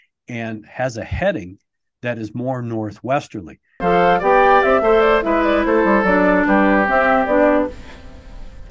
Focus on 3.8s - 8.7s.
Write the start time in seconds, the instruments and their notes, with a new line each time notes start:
3.80 bassoon F3, clarinet A4, oboe C5, flute F5
4.19 bassoon B3, clarinet G4, oboe D5, flute G5
4.62 bassoon C4, flute E5
4.81 bassoon A3, clarinet A4, oboe C5
5.00 flute D5
5.22 bassoon G#3, clarinet E4, oboe B4, flute E5
5.43 flute D5
5.65 bassoon A3, oboe A4, flute C5
5.84 bassoon G3
6.03 bassoon F#3, clarinet D4, flute D5
6.46 bassoon G3, oboe G4, flute B4
6.85 clarinet C4, bassoon C4, flute E5
7.26 bassoon B3, clarinet D4, flute D5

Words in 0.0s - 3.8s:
and has a heading that is more northwesterly.